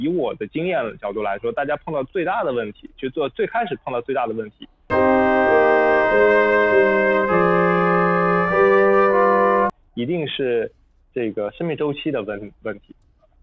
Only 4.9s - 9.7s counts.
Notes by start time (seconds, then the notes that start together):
4.90 C4 D#4 G4 C5
5.48 A#3
6.08 G#3 C5
6.70 G3
7.28 F3 G#4 D5
8.49 G3 G4 B4
9.11 F4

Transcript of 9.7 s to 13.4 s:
一定是这个生命周期的问问题。